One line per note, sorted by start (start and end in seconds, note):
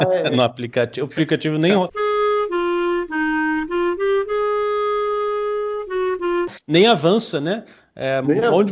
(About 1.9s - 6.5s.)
1.94 2.48 G#4
2.48 3.07 F4
3.07 3.66 D#4
3.67 3.96 F4
3.96 4.25 G4
4.25 5.87 G#4
5.87 6.16 F#4
6.18 6.47 F4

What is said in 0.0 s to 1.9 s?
É... no aplicativo, o aplicativo nem,